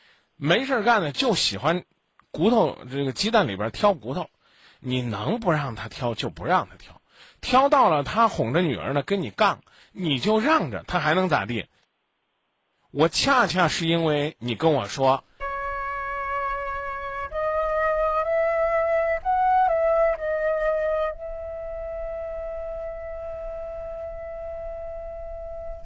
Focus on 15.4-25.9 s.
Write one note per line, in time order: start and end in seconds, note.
15.40 17.30 C#5
17.30 18.24 D#5
18.24 19.19 E5
19.23 19.68 F#5
19.68 20.16 E5
20.17 21.11 D#5
21.11 25.85 E5